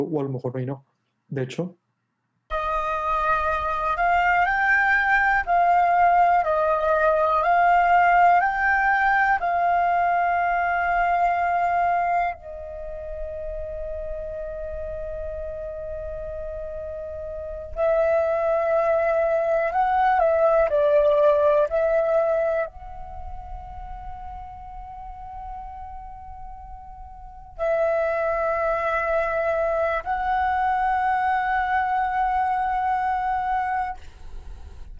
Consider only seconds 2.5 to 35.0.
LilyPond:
\new Staff \with { instrumentName = "flute" } { \time 4/4 \tempo 4 = 61 dis''4. f''8 g''4 f''4 | dis''4 f''4 g''4 f''4~ | f''2 dis''2~ | dis''2.~ dis''8 e''8~ |
e''4. fis''8 e''8 d''4 e''8~ | e''8 fis''2.~ fis''8~ | fis''4. e''2~ e''8 | fis''1 | }